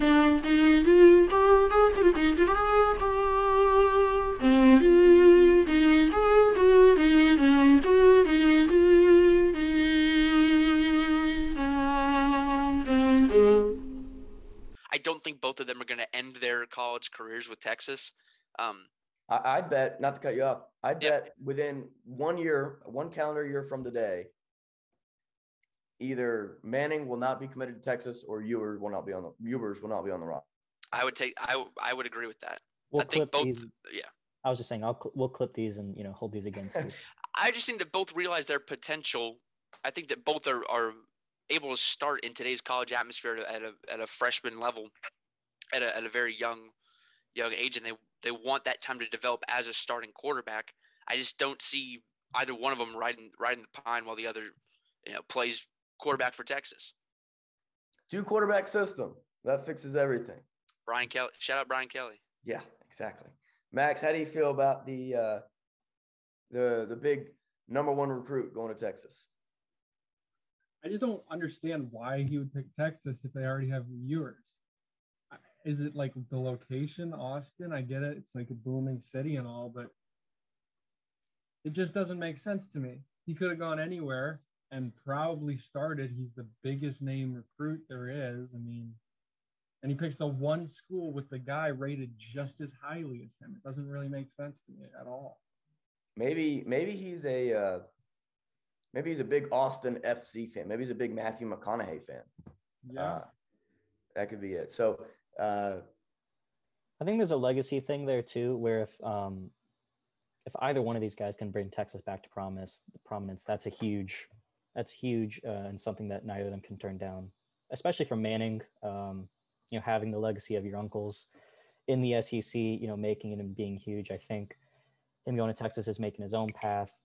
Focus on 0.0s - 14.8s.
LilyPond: \new Staff \with { instrumentName = "viola" } { \time 4/4 \tempo 4 = 140 d'4 dis'4 f'4 g'4 | gis'8 g'16 f'16 dis'8 f'16 g'16 gis'4 g'4~ | g'2~ g'16 c'4 f'8.~ | f'4~ f'16 dis'4 gis'4 fis'8.~ |
fis'16 dis'4 cis'4 fis'4 dis'8.~ | dis'16 f'2 dis'4.~ dis'16~ | dis'2. cis'4~ | cis'2 c'4 gis4 | }